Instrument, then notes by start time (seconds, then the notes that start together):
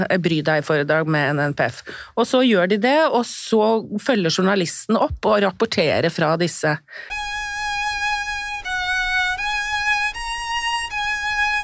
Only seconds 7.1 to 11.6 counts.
violin
7.10 G#5
8.64 F#5
9.37 G#5
10.13 A#5
10.90 G#5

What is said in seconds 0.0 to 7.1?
Bry deg-foredrag med NNPF. Og så gjør de det, og så følger journalisten opp og rapporterer fra disse